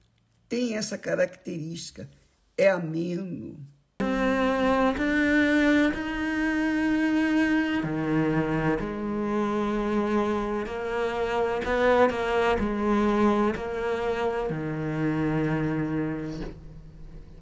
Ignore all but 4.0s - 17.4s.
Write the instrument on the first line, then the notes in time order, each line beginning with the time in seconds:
cello
4.00 C4
4.97 D4
5.94 D#4
7.83 D#3
8.79 G#3
10.66 A#3
11.65 B3
12.10 A#3
12.59 G#3
13.55 A#3
14.50 D#3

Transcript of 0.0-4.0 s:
tem essa característica, é ameno,